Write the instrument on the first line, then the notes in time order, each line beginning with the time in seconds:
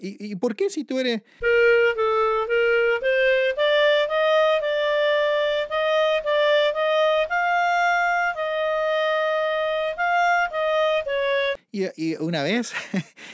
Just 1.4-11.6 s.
clarinet
1.41 A#4
1.95 A4
2.47 A#4
3.01 C5
3.56 D5
4.08 D#5
4.60 D5
5.69 D#5
6.23 D5
6.73 D#5
7.29 F5
8.34 D#5
9.96 F5
10.50 D#5
11.05 C#5